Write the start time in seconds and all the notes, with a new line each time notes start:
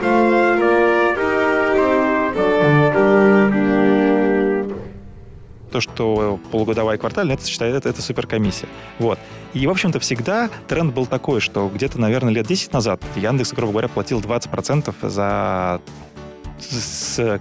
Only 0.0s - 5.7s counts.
0.00 A3 F4 C5 F5
0.56 A#3 A#4 D5
1.14 D#4 G4 A#4
1.76 C4 C5
2.33 F#3 D4 A4 D5
2.62 D3
2.93 G3 G4 A#4
3.50 A#3 D4 G4